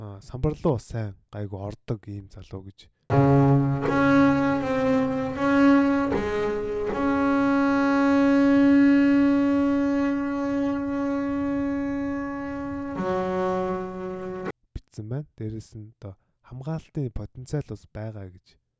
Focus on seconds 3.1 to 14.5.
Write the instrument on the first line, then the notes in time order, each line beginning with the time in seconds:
double bass
3.10 C#3
3.88 C#4
4.61 C4
5.35 C#4
6.13 G#3
6.93 C#4
12.95 F#3